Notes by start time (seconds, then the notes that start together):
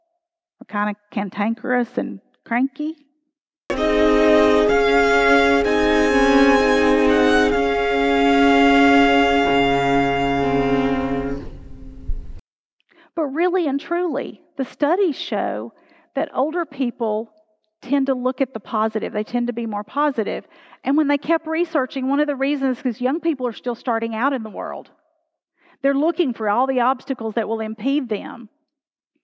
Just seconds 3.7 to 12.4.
3.70 C4 D#4 G#4
3.77 D#5
4.68 C#4 F5
5.64 C4 D#4 G#5
6.11 C#4
6.59 D#4
7.09 F#5
7.51 C#4 F5
9.49 C#3
10.41 C4